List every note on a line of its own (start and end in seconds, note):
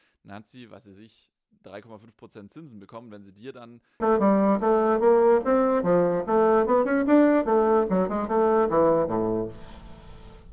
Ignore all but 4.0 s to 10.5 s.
4.00 4.19 A3
4.19 4.60 G3
4.60 4.99 A3
4.99 5.40 A#3
5.44 5.83 C4
5.83 6.24 F3
6.26 6.66 A3
6.66 6.84 B3
6.84 7.04 C#4
7.06 7.44 D4
7.44 7.85 A3
7.89 8.08 F#3
8.08 8.27 G#3
8.27 8.68 A3
8.69 9.07 E3
9.07 9.48 A2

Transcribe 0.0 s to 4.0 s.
dann hat sie, was sie sich, 3,5% Zinsen bekommen. Wenn sie dir dann